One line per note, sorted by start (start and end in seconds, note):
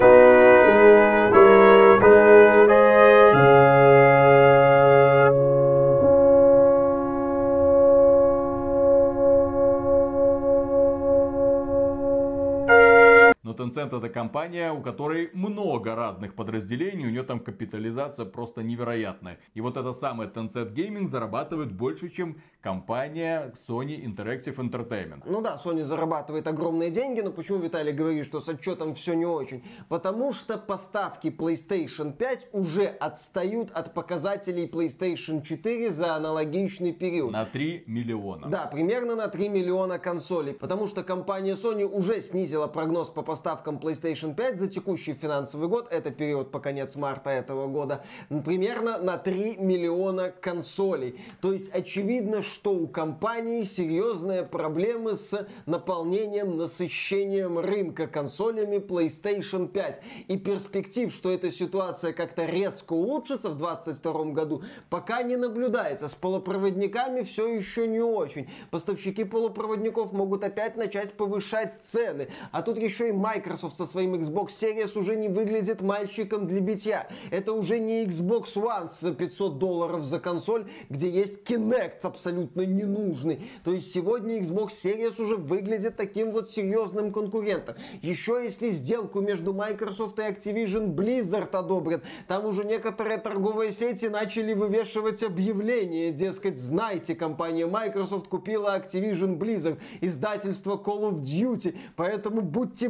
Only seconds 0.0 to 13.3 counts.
0.00 0.65 B3
0.00 1.31 D#4
0.00 0.66 F#4
0.00 1.33 B4
0.65 1.32 G#3
0.65 1.32 G#4
1.31 1.99 G3
1.31 1.98 E4
1.31 2.00 A#4
1.31 2.00 C#5
2.00 3.32 G#3
2.00 2.67 D#4
2.00 2.66 G#4
2.00 2.67 B4
2.67 5.33 G#4
2.67 3.34 C5
2.67 3.33 D#5
3.32 5.99 C#3
3.32 13.32 C#5
3.32 5.32 F5
5.32 12.66 F4
5.32 12.65 G#5
6.01 13.32 C#4
12.67 13.32 A#4
12.67 13.32 F5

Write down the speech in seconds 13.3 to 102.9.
Но Tencent это компания, у которой много разных разных подразделений, у нее там капитализация просто невероятная. И вот это самое Tencent Gaming зарабатывает больше, чем компания Sony Interactive Entertainment. Ну да, Sony зарабатывает огромные деньги, но почему Виталий говорит, что с отчетом все не очень? Потому что поставки PlayStation 5 уже отстают от показателей PlayStation 4 за аналогичный период. На 3 миллиона. Да, примерно на 3 миллиона консолей. Потому что компания Sony уже снизила прогноз по поставкам PlayStation 5 за текущий финансовый год. Это период по конец марта этого года, примерно на 3 миллиона консолей. То есть очевидно, что у компании серьезные проблемы с наполнением, насыщением рынка консолями PlayStation 5. И перспектив, что эта ситуация как-то резко улучшится в 2022 году, пока не наблюдается. С полупроводниками все еще не очень. Поставщики полупроводников могут опять начать повышать цены. А тут еще и Microsoft со своим Xbox Series уже не выглядит мальчиком мальчиком для битья. Это уже не Xbox One с 500 долларов за консоль, где есть Kinect абсолютно ненужный. То есть сегодня Xbox Series уже выглядит таким вот серьезным конкурентом. Еще если сделку между Microsoft и Activision Blizzard одобрят, там уже некоторые торговые сети начали вывешивать объявления, дескать, знайте, компания Microsoft купила Activision Blizzard, издательство Call of Duty, поэтому будьте